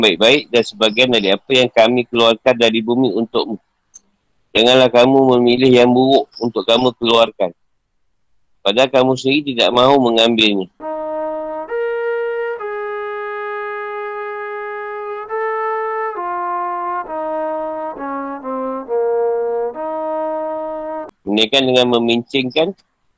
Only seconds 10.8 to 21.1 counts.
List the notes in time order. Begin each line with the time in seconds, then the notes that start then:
10.80 D#4
11.68 A#4
12.59 G#4
15.28 A4
16.16 F4
17.06 D#4
17.97 C#4
18.41 C4
18.86 A#3
19.73 D#4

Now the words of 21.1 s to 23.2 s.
Menaikkan dengan memincingkan